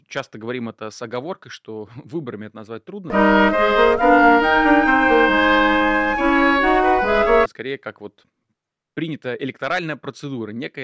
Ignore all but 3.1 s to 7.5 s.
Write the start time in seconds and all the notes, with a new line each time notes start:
3.10 G3 D#4 A#4 D#5
3.51 G#3 G#4 C5
3.76 A#3
3.97 B3 D4 A#4 F5
4.20 A#3
4.40 D#4 G5
4.64 D4
4.85 C4 C5
5.08 A#3
5.28 G#3 G#5
6.16 C#4 E4 C#5
6.58 D#4 F#4 F#5
6.83 B4
7.02 G#3 G#4 E5
7.25 A#3 C#5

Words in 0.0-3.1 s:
часто говорим это с оговоркой, что выборами это назвать трудно,